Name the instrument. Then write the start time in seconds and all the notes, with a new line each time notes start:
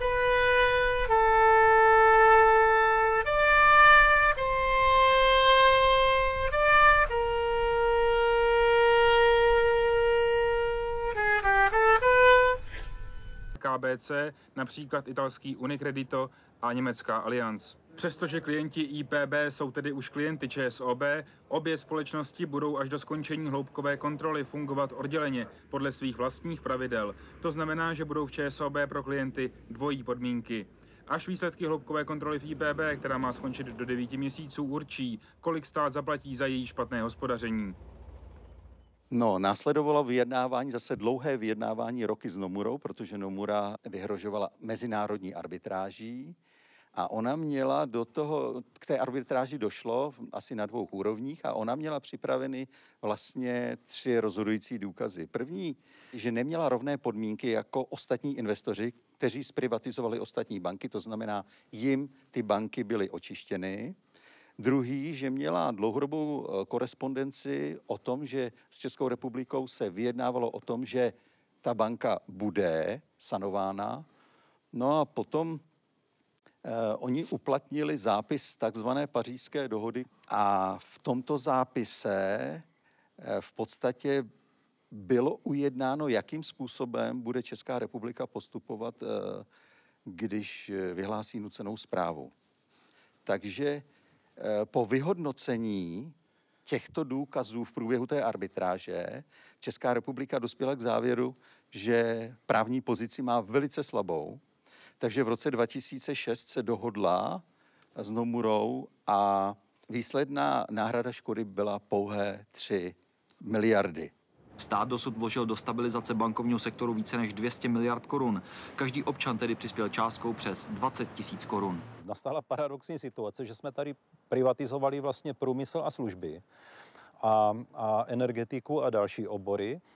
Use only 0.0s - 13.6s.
oboe
0.00 B4
1.09 A4
3.25 D5
4.37 C5
6.51 D5
7.09 A#4
11.15 G#4
11.42 G4
11.71 A4
12.01 B4